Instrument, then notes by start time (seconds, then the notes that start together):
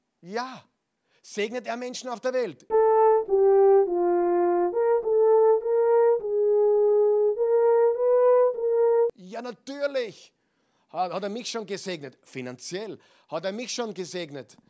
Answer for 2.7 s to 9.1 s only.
horn
2.70 A4
3.28 G4
3.86 F4
4.72 A#4
5.03 A4
5.61 A#4
6.20 G#4
7.36 A#4
7.95 B4
8.54 A#4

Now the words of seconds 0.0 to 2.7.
Ja. Segnet er Menschen auf der Welt?